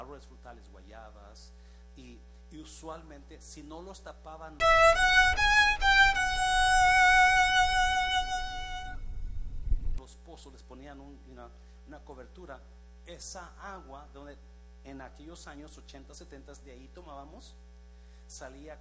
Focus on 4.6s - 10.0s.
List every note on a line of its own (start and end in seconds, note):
4.60 4.95 E5
4.95 5.35 F#5
5.36 5.76 G#5
5.81 6.14 G5
6.14 8.94 F#5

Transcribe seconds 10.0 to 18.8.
los pozos, les ponían una, una cobertura, esa agua donde en aquellos años 80, 70, de ahí tomábamos, salía